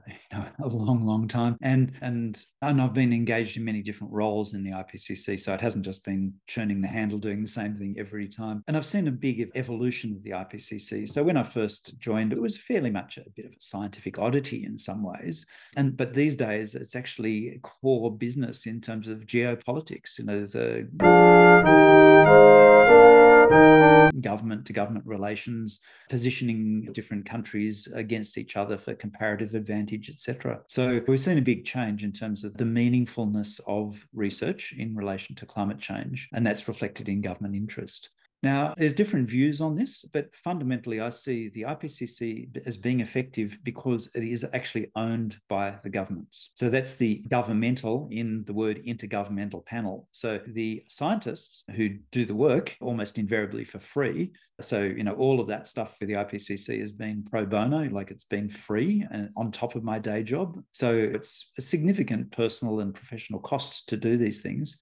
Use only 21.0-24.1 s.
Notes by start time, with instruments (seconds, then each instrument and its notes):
21.00 tuba F3, trombone D4, horn G#4, trumpet F5
21.62 tuba D#3, trombone D#4, horn G4, trumpet G5
22.25 tuba G#3, horn C5, trumpet F5
22.87 tuba A#3, trombone D4, horn A#4
23.49 tuba D#3, trombone D#4, trumpet G5
23.79 trombone D4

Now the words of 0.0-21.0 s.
you know, a long, long time. And and and I've been engaged in many different roles in the IPCC. So it hasn't just been churning the handle, doing the same thing every time. And I've seen a big evolution of the IPCC. So when I first joined, it was fairly much a bit of a scientific oddity in some ways. And but these days it's actually core business in terms of geopolitics, you know, the